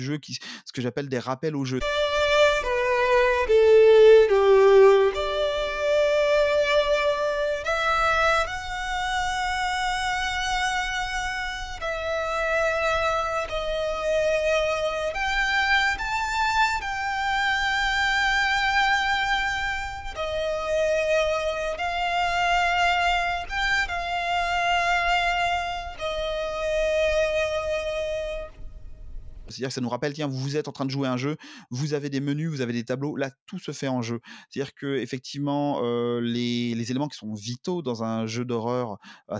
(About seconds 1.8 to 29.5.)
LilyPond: \new Staff \with { instrumentName = "violin" } { \time 4/4 \tempo 4 = 72 d''4 b'4 a'4 g'4 | d''2. e''4 | fis''1 | e''2 dis''2 |
g''4 a''4 g''2~ | g''2 dis''2 | f''2 g''8 f''4.~ | f''4 dis''2. | }